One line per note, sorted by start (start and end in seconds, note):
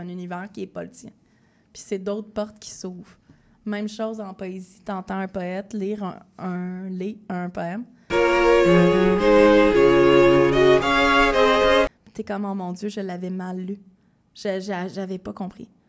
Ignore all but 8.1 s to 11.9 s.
8.10 8.63 A#3
8.10 9.18 F4
8.10 8.64 A#4
8.10 9.19 C#5
8.64 8.91 F3
8.64 10.82 G#4
8.92 9.17 F#3
9.17 9.71 G#3
9.17 9.73 D#4
9.17 9.73 C5
9.73 10.81 C#3
9.73 10.52 F4
9.73 10.52 C#5
10.52 10.79 F#4
10.52 10.79 D#5
10.79 11.34 C#4
10.79 11.87 G#4
10.79 11.33 C#5
10.79 11.32 F5
11.32 11.61 C4
11.32 11.87 C5
11.32 11.86 D#5
11.63 11.87 C#4